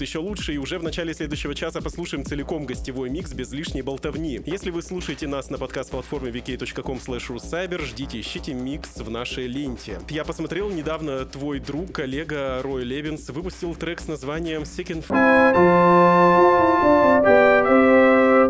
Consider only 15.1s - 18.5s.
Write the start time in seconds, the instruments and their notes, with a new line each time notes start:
15.10 tuba C4, trombone E4, horn C5, trumpet G#5
15.53 tuba F3, trombone F4, trumpet A5
16.36 tuba F4
16.58 tuba E4
16.82 tuba D4, horn D5
17.02 tuba C4
17.22 tuba B3, trombone G4, trumpet G5
17.63 tuba C4, horn C5, trumpet E5